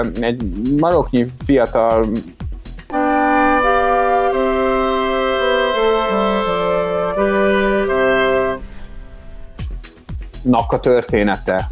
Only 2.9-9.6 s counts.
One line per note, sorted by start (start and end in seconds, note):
2.90 4.31 B3
2.90 3.61 D4
2.90 4.31 D5
2.90 3.61 G5
3.62 5.73 G4
3.62 4.32 F5
4.31 5.37 C4
4.31 7.14 C5
4.31 6.44 E5
5.38 5.73 B3
5.73 6.08 A3
5.73 7.15 A4
6.08 6.43 G3
6.44 7.15 F3
6.44 7.86 D5
7.15 7.85 G3
7.15 8.57 G4
7.15 7.87 B4
7.86 8.59 C3
7.86 8.58 C5
7.86 8.57 E5